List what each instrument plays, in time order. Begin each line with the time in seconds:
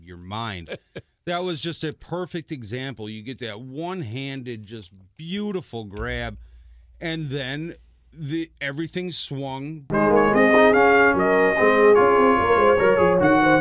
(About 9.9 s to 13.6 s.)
9.90 trombone G#3, tuba G#3, horn D#4, trumpet C5
10.10 tuba A#3, trumpet C#5
10.33 tuba C4, horn G#4, trumpet D#5
10.55 trombone D#4
10.73 tuba C#4, trombone C#4, trumpet F5
11.14 tuba F#3, horn A#4, trumpet D#5
11.56 tuba G#3, trombone C4, horn G#4
11.94 tuba C#4, trombone F4, trumpet C#5
12.17 tuba C4
12.38 tuba A#3, horn A#4
12.55 tuba G#3, horn C5
12.78 tuba F#3, trombone A#4, horn C#5
12.97 tuba F3, trombone G#4
13.19 tuba D#3, trombone F#4, trumpet F#5
13.41 horn C5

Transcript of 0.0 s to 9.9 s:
your mind. that was just a perfect example. You get that one handed, just beautiful grab, and then the everything swung